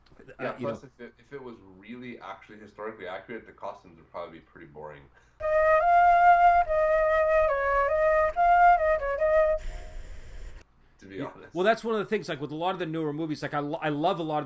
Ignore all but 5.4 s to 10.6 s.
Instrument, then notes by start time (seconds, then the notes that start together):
flute
5.40 D#5
5.80 F5
6.66 D#5
7.48 C#5
7.88 D#5
8.36 F5
8.77 D#5
8.98 C#5
9.18 D#5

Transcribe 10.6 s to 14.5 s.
To be yeah. honest. Well, that's one of the things. Like with a lot of the newer movies, like I, I love a lot of